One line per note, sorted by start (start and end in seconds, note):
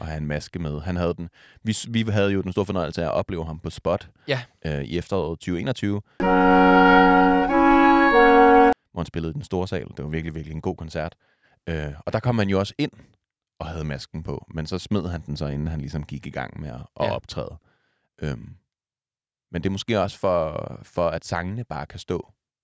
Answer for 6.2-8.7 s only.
6.20 7.46 F#3
6.20 7.49 C#4
6.20 7.48 A#4
6.20 7.47 F#5
7.47 8.10 C#4
7.47 8.12 E4
7.47 8.73 C#5
7.47 8.11 G#5
8.10 8.73 A#3
8.10 8.73 C#4
8.10 8.73 F#5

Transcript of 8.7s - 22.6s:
hvor han spillede i den store sal. Det var virkelig, virkelig en god koncert. Øh, og der kom man jo også ind og havde masken på, men så smed han den så, inden han ligesom gik i gang med at, at Ja. optræde. Øhm, men det er måske også for, for, at sangene bare kan stå